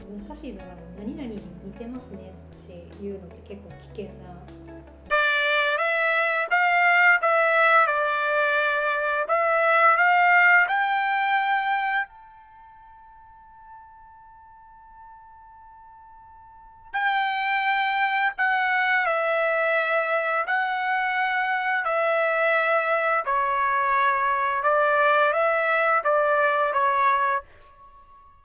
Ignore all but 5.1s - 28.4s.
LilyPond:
\new Staff \with { instrumentName = "trumpet" } { \time 4/4 \tempo 4 = 86 d''4 e''4 f''4 e''4 | d''2 e''4 f''4 | g''2 a''2~ | a''1~ |
a''4 g''2 fis''4 | e''2 fis''2 | e''2 cis''2 | d''4 e''4 d''4 cis''4 | }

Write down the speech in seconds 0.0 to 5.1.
難しいのは何々に似てますねっていうのって結構危険な